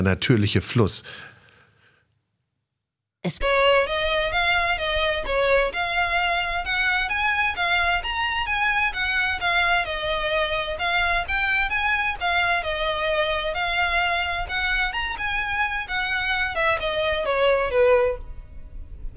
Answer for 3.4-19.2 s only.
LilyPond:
\new Staff \with { instrumentName = "violin" } { \time 4/4 \tempo 4 = 130 cis''4 dis''4 f''4 dis''4 | cis''4 f''2 fis''4 | gis''4 f''4 ais''4 gis''4 | fis''4 f''4 dis''2 |
f''4 g''4 gis''4 f''4 | dis''2 f''2 | fis''4 ais''8 gis''4. fis''4~ | fis''8 e''8 dis''4 cis''4 b'4 | }